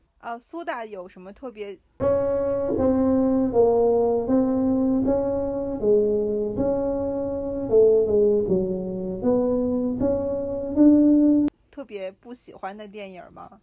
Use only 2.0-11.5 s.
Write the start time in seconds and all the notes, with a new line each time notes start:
2.00 C#4
2.77 C4
3.53 A#3
4.27 C4
5.05 C#4
5.80 G#3
6.56 C#4
7.69 A3
8.07 G#3
8.48 F#3
9.22 B3
10.00 C#4
10.75 D4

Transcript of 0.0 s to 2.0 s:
呃，苏打有什么特别？